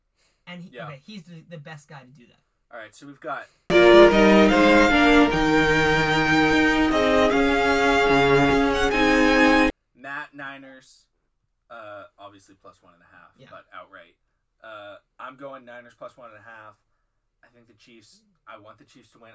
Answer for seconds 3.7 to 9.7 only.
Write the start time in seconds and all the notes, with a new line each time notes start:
3.70 A#3 F4 A#4 D5
3.92 G#3
4.11 G3 D#4 D#5
4.48 G#3 C5 F5
4.89 A#3 D4 A#4
5.30 D#3 D#4 G5
6.53 D#4
6.91 C4 G#4 D#5
7.30 C#4 F5
8.09 C#3
8.51 C#4
8.73 F#5
8.90 C4 D#4 G#5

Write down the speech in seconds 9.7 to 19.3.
Matt Niners, uh, obviously plus one and a half, Yeah. but outright. Uh, I'm going Niners plus one and a half. I think the Chiefs. I want the Chiefs to win.